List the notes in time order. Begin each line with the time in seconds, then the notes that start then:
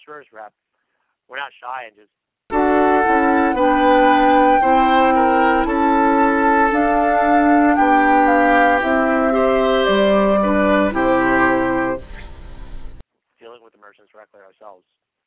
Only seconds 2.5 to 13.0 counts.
2.50 D4 F#4 A4 F#5
3.03 C#4 E4
3.53 B3 D4 B4 G5
4.61 C4 E4 C5
5.15 A#4
5.64 C#4 A4 A5
6.70 D4 F5
7.75 B3 G4 G5
8.26 F5
8.79 C4 E4 E5
9.31 G4 C5
9.84 G3 D5
10.42 D4 B4
10.91 C3 E4 G4 C5